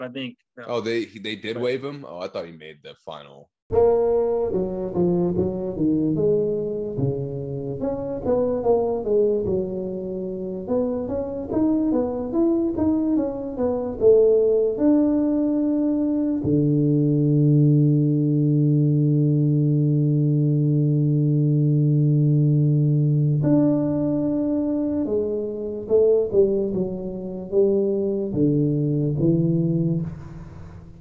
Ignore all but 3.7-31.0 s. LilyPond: \new Staff \with { instrumentName = "tuba" } { \time 4/4 \tempo 4 = 73 ais4 fis8 f8 fis8 dis8 gis4 | cis4 cis'8 b8 ais8 gis8 fis4~ | fis8 b8 cis'8 dis'8 b8 e'8 dis'8 cis'8 | b8 a4 d'2 d8~ |
d1~ | d1 | d'2 gis4 a8 g8 | fis4 g4 d4 e4 | }